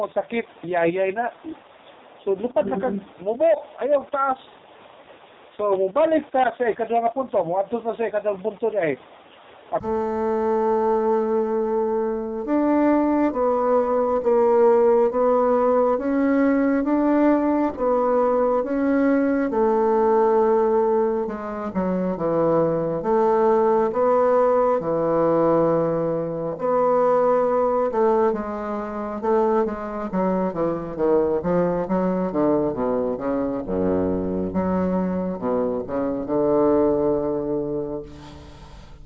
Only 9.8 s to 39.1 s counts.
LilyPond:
\new Staff \with { instrumentName = "bassoon" } { \time 4/4 \tempo 4 = 68 a2. d'4 | b4 ais4 b4 cis'4 | d'4 b4 cis'4 a4~ | a4 gis8 fis8 e4 a4 |
b4 e2 b4~ | b8 a8 gis4 a8 gis8 fis8 e8 | dis8 f8 fis8 d8 b,8 cis8 fis,4 | fis4 b,8 cis8 d2 | }